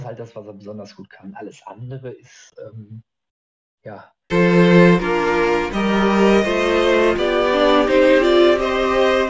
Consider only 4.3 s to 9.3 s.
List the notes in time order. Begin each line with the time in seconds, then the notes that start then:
4.30 F3 F4 A4 C5
4.99 A#3 D4 F4 A#4
5.72 G3 G4 A#4 D#5
6.44 A3 F4 C5
7.16 B3 G4 D5
7.52 D4
7.86 C4 D#4 C5
8.20 F4 D5
8.56 G4 C5 D#5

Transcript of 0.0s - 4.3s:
halt das, was er besonders gut kann. Alles andere ist, ähm, ja,